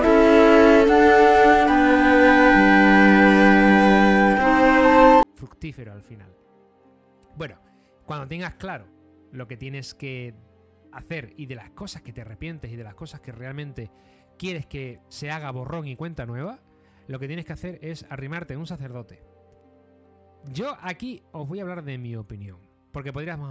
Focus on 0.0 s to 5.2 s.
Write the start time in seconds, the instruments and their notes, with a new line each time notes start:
0.00 cello C#4, clarinet E4, viola A4, flute E5
0.84 clarinet D4, cello D4, flute F#5
1.67 cello B3, viola B4, flute G5
2.54 cello G3
4.37 cello C4, clarinet D#4, viola C5
4.83 flute A5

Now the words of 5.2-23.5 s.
fructífero al final. Bueno, cuando tengas claro lo que tienes que hacer y de las cosas que te arrepientes y de las cosas que realmente quieres que se haga borrón y cuenta nueva, lo que tienes que hacer es arrimarte a un sacerdote. Yo aquí os voy a hablar de mi opinión, porque podríamos